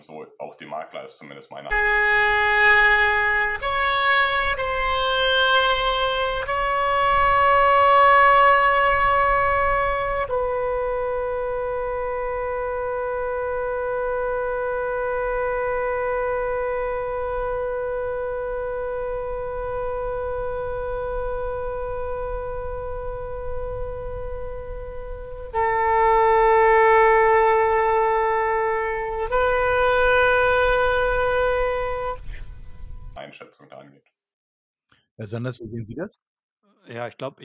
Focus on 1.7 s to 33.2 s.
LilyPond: \new Staff \with { instrumentName = "oboe" } { \time 4/4 \tempo 4 = 63 gis'2 cis''4 c''4~ | c''4 cis''2.~ | cis''4 b'2.~ | b'1~ |
b'1~ | b'1~ | b'4 a'2.~ | a'4 b'2. | }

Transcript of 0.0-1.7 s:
so auch die Makler ist zumindest meine